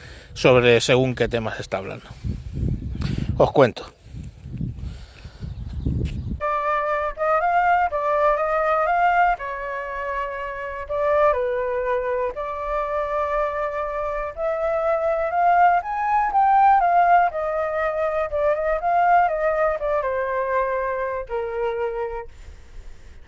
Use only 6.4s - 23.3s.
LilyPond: \new Staff \with { instrumentName = "flute" } { \time 4/4 \tempo 4 = 121 d''4. dis''8 f''4 d''4 | dis''4 f''4 cis''2~ | cis''4 d''4 b'2 | d''1 |
e''2 f''4 gis''4 | g''4 f''4 dis''2 | d''8 dis''8 f''4 dis''4 d''8 c''8~ | c''2 ais'2 | }